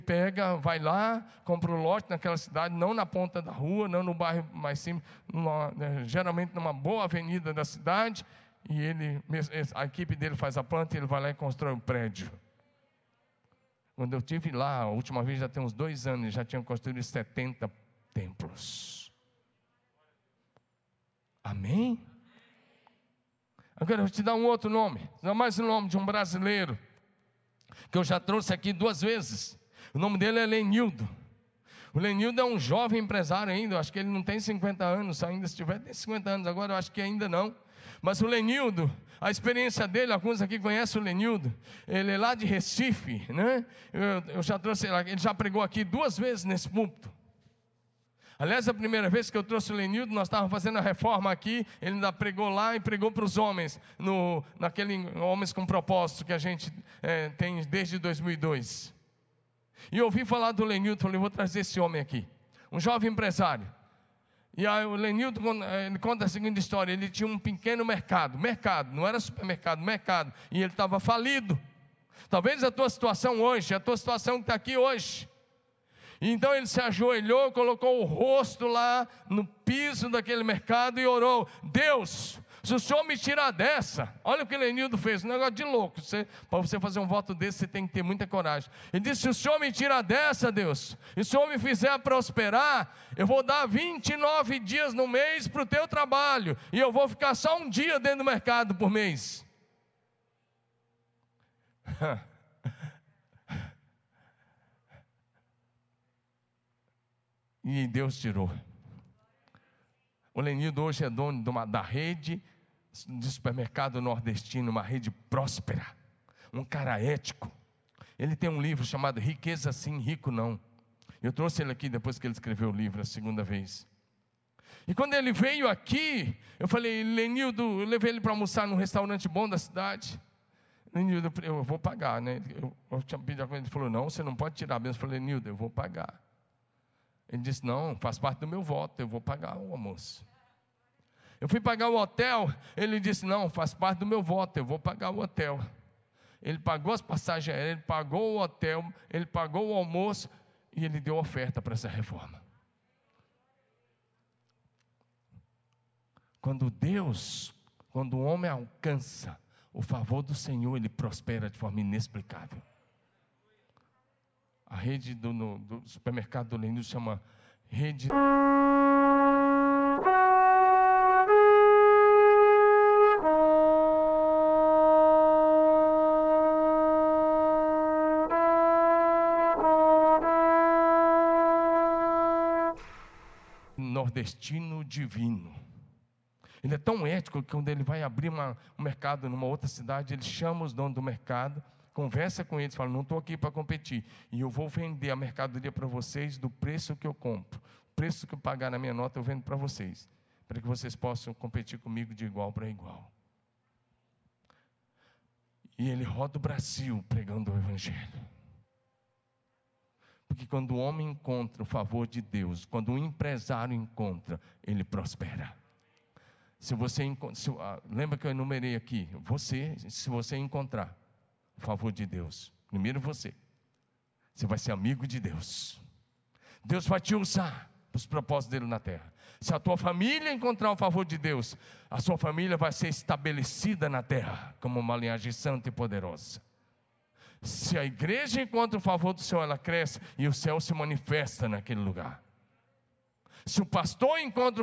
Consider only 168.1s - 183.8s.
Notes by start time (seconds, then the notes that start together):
168.10 C#4
170.04 F#4
171.27 G#4
173.21 D#4
178.29 E4
179.61 D#4
180.21 E4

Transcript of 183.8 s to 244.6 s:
Nordestino Divino. Ele é tão ético que quando ele vai abrir uma, um mercado numa outra cidade, ele chama os donos do mercado, conversa com eles, fala: Não estou aqui para competir, e eu vou vender a mercadoria para vocês do preço que eu compro. O preço que eu pagar na minha nota, eu vendo para vocês, para que vocês possam competir comigo de igual para igual. E ele roda o Brasil pregando o Evangelho. Porque quando o homem encontra o favor de Deus, quando o empresário encontra, ele prospera. Se você se, ah, lembra que eu enumerei aqui, você, se você encontrar o favor de Deus, primeiro você, você vai ser amigo de Deus. Deus vai te usar para os propósitos dele na terra. Se a tua família encontrar o favor de Deus, a sua família vai ser estabelecida na terra como uma linhagem santa e poderosa. Se a igreja encontra o favor do Senhor, ela cresce e o céu se manifesta naquele lugar. Se o pastor encontra